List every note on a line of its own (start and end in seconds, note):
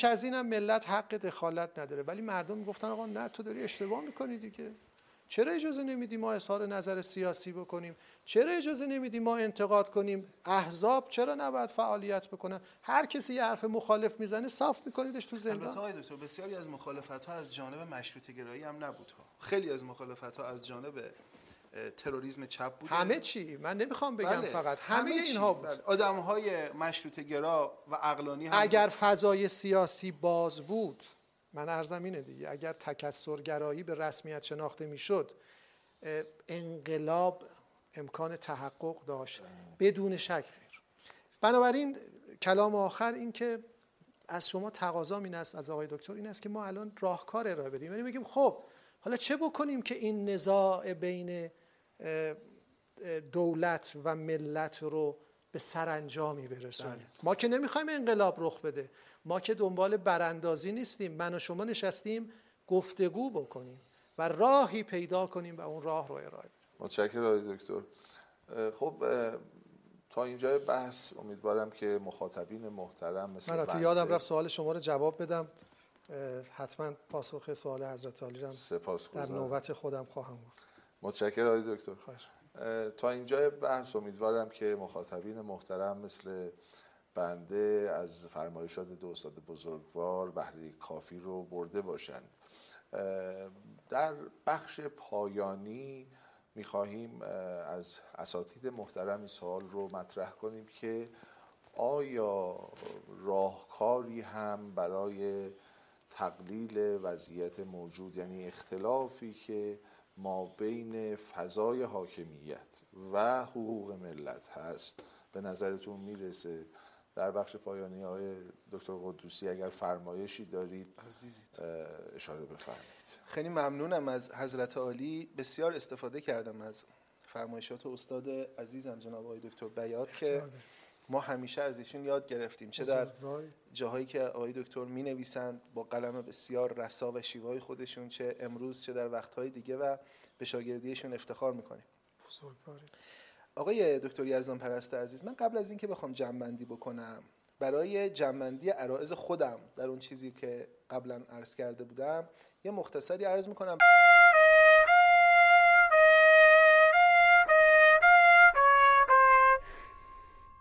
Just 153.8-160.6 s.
153.80 154.33 F5
154.33 154.85 D#5
154.86 155.90 F5
155.90 156.92 D#5
156.92 157.45 F5
157.47 158.00 D#5
158.01 158.54 F5
158.54 159.07 C#5
159.08 159.61 C5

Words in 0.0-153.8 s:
از اینم ملت حق دخالت نداره. ولی مردم می‌گفتن آقا نه تو داری اشتباه می‌کنی دیگه. چرا اجازه نمیدی ما اظهار نظر سیاسی بکنیم؟ چرا اجازه نمیدی ما انتقاد کنیم؟ احزاب چرا نباید فعالیت بکنن؟ هر کسی یه حرف مخالف می‌زنه صاف میکنیدش تو زندان. البته آقای دکتر بسیاری از مخالفت ها از جانب مشروطه گرایی هم نبود ها خیلی از مخالفت ها از جانب تروریسم چپ بوده؟ همه چی؟ من نمی‌خوام بگم بله. فقط. همه, اینها بود. بله. آدم های مشروطه گرا و عقلانی هم اگر فضای سیاسی باز بود من ارزم اینه دیگه اگر تکسرگرایی به رسمیت شناخته می‌شد انقلاب امکان تحقق داشت. بدون شک غیر. بنابراین کلام آخر این که از شما تقاضا این است از آقای دکتر این است که ما الان راهکار ارائه بدیم. یعنی بگیم خب حالا چه بکنیم که این نزاع بین دولت و ملت رو به سرانجامی برسونیم؟ بله. ما که نمی‌خوایم انقلاب رخ بده. ما که دنبال براندازی نیستیم. من و شما نشستیم گفتگو بکنیم و راهی پیدا کنیم و اون راه رو ارائه بدیم. متشکرم آقای دکتر. خب تا اینجای بحث امیدوارم که مخاطبین محترم مثل من یادم رفت سوال شما رو جواب بدم. حتما پاسخ سوال حضرت عالی رو در. نوبت خودم خواهم گفت متشکرم آقای دکتر. خواهش اه، تا اینجای بحث امیدوارم که مخاطبین محترم مثل بنده از فرمایشات دو استاد بزرگوار بهره کافی رو برده باشند. در بخش پایانی می‌خواهیم از اساتید محترم این سوال رو مطرح کنیم که آیا راهکاری هم برای تقلیل وضعیت موجود یعنی اختلافی که ما بین فضای حاکمیت و حقوق ملت هست به نظرتون می‌رسه در بخش پایانی های دکتر قدوسی اگر فرمایشی دارید عزیزید. اشاره بفرمایید خیلی ممنونم از حضرت عالی بسیار استفاده کردم از فرمایشات استاد عزیزم جناب آقای دکتر بیات که. ما همیشه از ایشون یاد گرفتیم چه در. جاهایی که آقای دکتر می نویسند با قلم بسیار رسا و شیوای خودشون چه امروز چه در وقتهای دیگه و به شاگردیشون افتخار می‌کنیم. آقای دکتر یزدان پرست عزیز من قبل از اینکه بخوام جنبندی بکنم برای جنبندی عرائز خودم در اون چیزی که قبلا عرض کرده بودم یه مختصری عرض می‌کنم